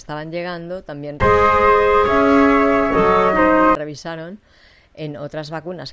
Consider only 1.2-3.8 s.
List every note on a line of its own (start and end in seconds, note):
1.20 2.05 G#3
1.20 2.90 G#4
1.20 2.04 C5
1.20 2.05 D#5
2.04 2.92 C#4
2.04 3.33 C#5
2.04 2.93 E5
2.93 3.75 F#3
2.93 3.32 A4
2.93 3.75 D#5
3.32 3.75 D#4
3.32 3.75 C5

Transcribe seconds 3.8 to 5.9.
revisaron en otras vacunas